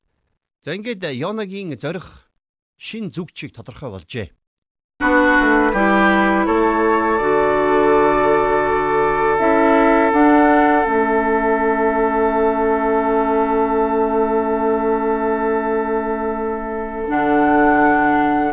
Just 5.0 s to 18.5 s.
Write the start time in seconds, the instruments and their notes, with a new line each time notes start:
5.00 bassoon B3, clarinet D4, oboe F#4, flute B4
5.40 bassoon A3
5.72 bassoon G3, clarinet E4, oboe G4
6.46 bassoon A3, oboe A4, flute C#5
7.17 bassoon D3, clarinet F#4, flute D5
9.38 bassoon C#4, clarinet E4, flute E5
10.12 clarinet D4, bassoon D4, flute F#5
10.82 bassoon A3, clarinet C#4, flute E5
17.07 bassoon D3, clarinet D4, flute F#5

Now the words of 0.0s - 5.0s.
За ингээд Йонагийн зорих шин зүгчийг тодорхой болжээ.